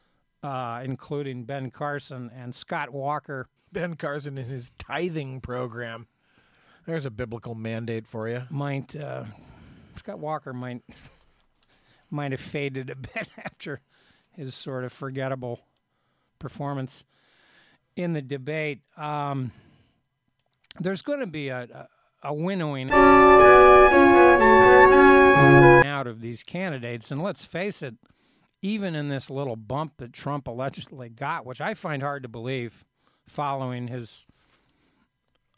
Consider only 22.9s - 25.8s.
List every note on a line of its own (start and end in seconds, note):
22.90 23.39 C#4
22.90 23.91 F#4
22.90 23.89 D5
22.90 23.39 A5
23.39 23.91 B3
23.39 24.37 G#5
23.90 24.13 C#4
23.90 24.38 F4
23.90 25.61 C#5
24.13 24.38 B3
24.38 24.62 A3
24.38 25.37 F#4
24.38 24.88 A5
24.63 24.88 B3
24.88 25.35 C#4
24.88 25.82 G#5
25.35 25.82 C#3
25.35 25.82 F4
25.61 25.82 B4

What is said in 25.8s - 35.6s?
out of these candidates, and let's face it, even in this little bump that Trump allegedly got, which I find hard to believe, following his